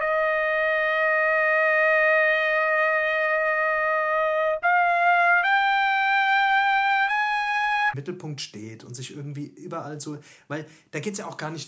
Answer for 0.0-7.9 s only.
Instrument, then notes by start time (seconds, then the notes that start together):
trumpet
0.00 D#5
4.62 F5
5.43 G5
7.08 G#5